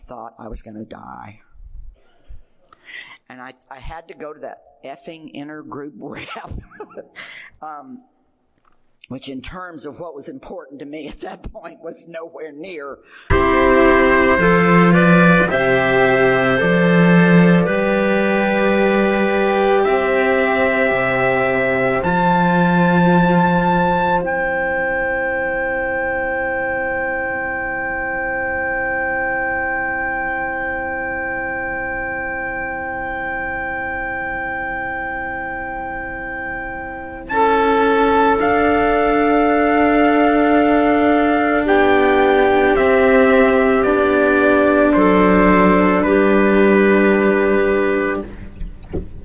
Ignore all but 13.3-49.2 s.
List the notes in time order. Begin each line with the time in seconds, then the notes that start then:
13.30 C4 E4 G4 C5
14.37 F3 F4 A4
14.92 B4 D5
15.48 C3 G4 C5 E5
16.57 F3 A4 D5
17.64 G3 G4 B4
19.84 C4 C5 E5
20.91 C3
22.03 F3 F4 A5
24.21 C4 E4 G5
37.28 C#4 A4 A5
38.39 D4 F5
41.65 B3 G4 G5
42.73 C4 E5
43.83 B3 D4 D5
44.93 F#3 A4 C5
46.02 G3 G4 B4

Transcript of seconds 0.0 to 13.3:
thought I was going to die. And I, I had to go to that effing intergroup rep. um, which in terms of what was important to me at that point was nowhere near